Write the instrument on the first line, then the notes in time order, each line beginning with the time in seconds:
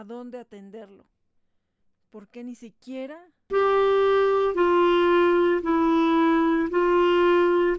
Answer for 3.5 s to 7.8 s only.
clarinet
3.50 G4
4.54 F4
5.61 E4
6.69 F4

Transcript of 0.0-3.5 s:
dónde atenderlo. Porque ni siquiera